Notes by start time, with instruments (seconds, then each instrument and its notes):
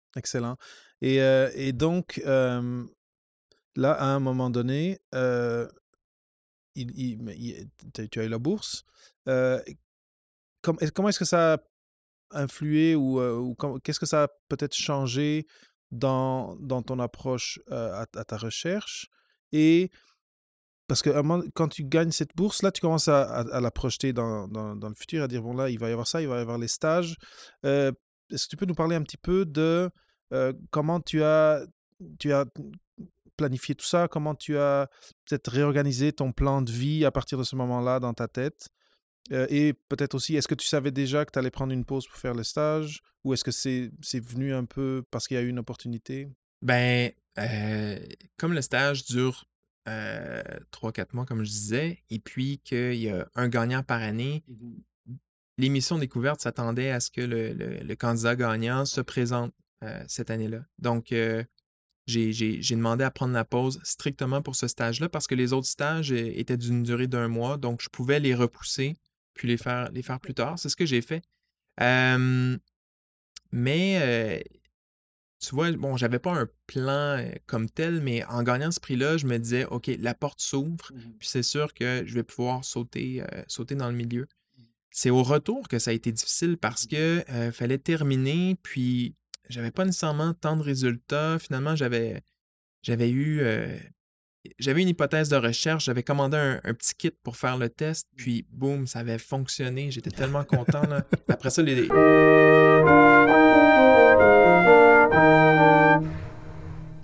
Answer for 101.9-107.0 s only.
101.90 tuba D#3, trombone G4, horn A#4, trumpet D#5
102.81 tuba D4, trombone F4, trumpet F5
103.26 tuba D#4, trombone D#4, trumpet G5
103.52 tuba D4
103.74 tuba C4, horn C5
103.94 tuba A#3
104.18 tuba G#3, trumpet F5
104.43 tuba F3
104.64 tuba A#3, trombone D4, horn A#4
105.10 tuba D#3, trombone D#4, trumpet G5
105.56 trombone D4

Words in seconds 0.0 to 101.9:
Excellent. Et, et donc, là, à un moment donné, euh, tu as eu la bourse. Euh, comment est-ce que ça a influé ou, euh, qu'est-ce que ça a peut-être changé dans, ton approche à, ta recherche? Et parce que quand tu gagnes cette bourse, là, tu commences à, la projeter dans, le futur, à dire, bon, là, il va y avoir ça, il va y avoir les stages. Est-ce que tu peux nous parler un petit peu de comment tu as planifié tout ça? Comment tu as peut-être réorganisé ton plan de vie à partir de ce moment-là dans ta tête? Euh, Et peut-être aussi, est-ce que tu savais déjà que tu allais prendre une pause pour faire le stage Ou est-ce que c'est venu un peu parce qu'il y a eu une opportunité? Ben, euh, comme le stage dure euh, 3-4 mois, comme je disais, et puis qu'il y a un gagnant par année, mmh l'émission découverte s'attendait à ce que le, le, candidat gagnant se présente euh, cette année-là. Donc, j'ai demandé à prendre la pause strictement pour ce stage-là parce que les autres stages étaient d'une durée d'un mois, donc je pouvais les repousser puis les faire, les faire plus tard. C'est ce que j'ai fait. mais euh, tu vois, bon, j'avais pas un plan euh, comme tel, mais en gagnant ce prix-là, je me disais, OK, la porte s'ouvre, mmh puis c'est sûr que je vais pouvoir sauter, euh, sauter dans le milieu. Mmh. C'est au retour que ça a été difficile parce que fallait terminer, puis j'avais pas nécessairement tant de résultats. Finalement, j'avais j'avais eu euh, j'avais une hypothèse de recherche, j'avais commandé un, petit kit pour faire le test, puis boum, ça avait fonctionné. J'étais tellement content. Après ça,